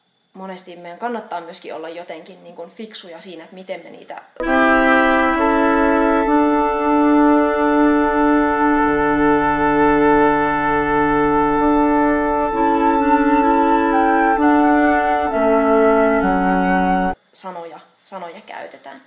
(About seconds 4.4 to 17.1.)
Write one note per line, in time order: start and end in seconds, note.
4.40 5.34 C4
4.40 6.25 E4
4.40 5.37 G4
4.40 6.28 E5
5.34 6.26 C#4
5.34 17.14 A4
6.26 8.79 D4
6.26 12.49 D4
6.26 12.51 F#5
8.83 11.58 D3
11.58 12.51 D4
12.52 14.36 C#4
12.52 12.99 E4
12.52 13.92 A5
12.99 13.42 D4
13.42 14.34 E4
13.92 14.38 G5
14.36 15.29 D4
14.36 15.31 F#5
15.29 16.21 A3
15.29 17.13 C#4
15.29 16.21 E5
16.21 17.13 F#3
16.21 17.13 F#5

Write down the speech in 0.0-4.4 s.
monesti meidän kannattaa myöskin olla jotenkin niin kuin fiksuja siinä, että miten me niitä